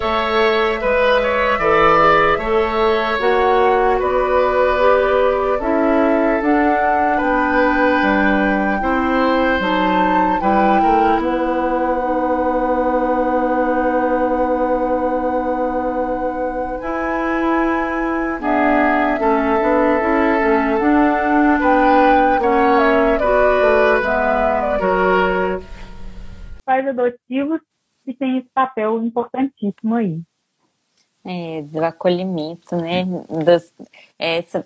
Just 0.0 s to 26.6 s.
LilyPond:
<<
  \new Staff \with { instrumentName = "flute" } { \time 4/4 \tempo 4 = 75 e''1 | fis''4 d''2 e''4 | fis''4 g''2. | a''4 g''4 fis''2~ |
fis''1~ | fis''4 gis''2 e''4~ | e''2 fis''4 g''4 | fis''8 e''8 d''4 e''8. d''16 cis''4 | }
  \new Staff \with { instrumentName = "oboe" } { \time 4/4 cis''4 b'8 cis''8 d''4 cis''4~ | cis''4 b'2 a'4~ | a'4 b'2 c''4~ | c''4 b'8 ais'8 b'2~ |
b'1~ | b'2. gis'4 | a'2. b'4 | cis''4 b'2 ais'4 | }
  \new Staff \with { instrumentName = "clarinet" } { \time 4/4 a'4 b'4 a'8 gis'8 a'4 | fis'2 g'4 e'4 | d'2. e'4 | dis'4 e'2 dis'4~ |
dis'1~ | dis'4 e'2 b4 | cis'8 d'8 e'8 cis'8 d'2 | cis'4 fis'4 b4 fis'4 | }
  \new Staff \with { instrumentName = "bassoon" } { \time 4/4 a4 gis4 e4 a4 | ais4 b2 cis'4 | d'4 b4 g4 c'4 | fis4 g8 a8 b2~ |
b1~ | b4 e'2 d'4 | a8 b8 cis'8 a8 d'4 b4 | ais4 b8 a8 gis4 fis4 | }
>>